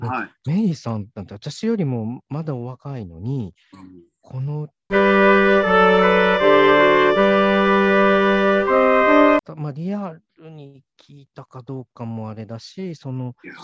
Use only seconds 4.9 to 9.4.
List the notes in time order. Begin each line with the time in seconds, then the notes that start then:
4.90 G3 G4 B4 D5
5.63 F#3 A4
6.01 B4
6.39 D3 G4 C5
6.77 F#4
7.14 G3 G4 B4
8.65 C4 C5 D#5
9.05 D4